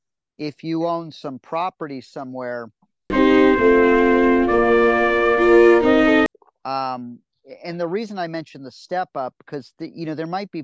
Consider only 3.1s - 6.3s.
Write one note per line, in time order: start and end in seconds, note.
3.10 3.58 C4
3.10 3.55 D#4
3.10 3.59 G4
3.10 4.47 C5
3.58 4.48 A3
3.58 4.48 C4
3.58 5.38 F4
4.47 5.38 A#3
4.47 5.83 A#3
4.47 5.82 D5
5.38 5.80 F4
5.38 6.05 A#4
5.80 6.26 C4
5.80 6.26 D#4
5.80 6.26 D#5
6.05 6.26 A4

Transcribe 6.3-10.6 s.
um, and the reason I mentioned the step up because the, you know there might be